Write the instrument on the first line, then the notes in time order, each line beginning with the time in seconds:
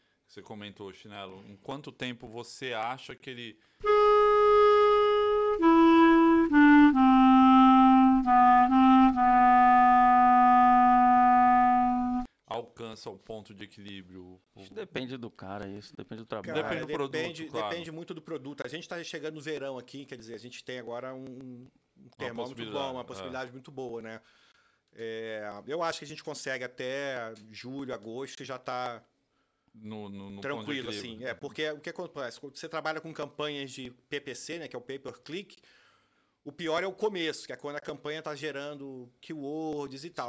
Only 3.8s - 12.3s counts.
clarinet
3.83 G#4
5.59 E4
6.49 D4
6.92 C4
8.23 B3
8.68 C4
9.13 B3